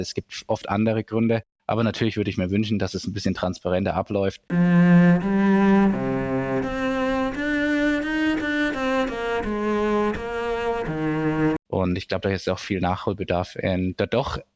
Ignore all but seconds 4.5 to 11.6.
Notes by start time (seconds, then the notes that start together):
4.50 F3
5.21 G3
5.92 C3
6.62 C4
7.34 D4
8.02 D#4
8.40 D4
8.74 C4
9.08 A#3
9.44 G#3
10.15 A#3
10.87 D#3